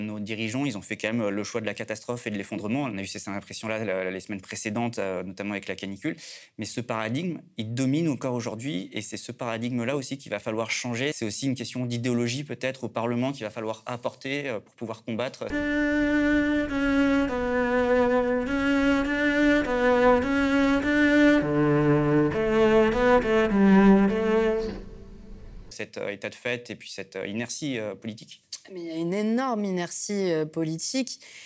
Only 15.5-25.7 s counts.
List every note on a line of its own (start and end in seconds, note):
15.50 16.69 D4
16.69 17.28 C#4
17.28 18.46 B3
18.46 19.05 C#4
19.05 19.64 D4
19.65 20.23 B3
20.23 20.82 C#4
20.83 21.41 D4
21.41 22.30 D3
22.33 22.92 A3
22.92 23.22 B3
23.23 23.50 A3
23.50 24.08 G3
24.08 24.68 A3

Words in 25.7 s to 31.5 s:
cet état de fait et puis cette inertie politique. Mais il y a une énorme inertie euh, politique.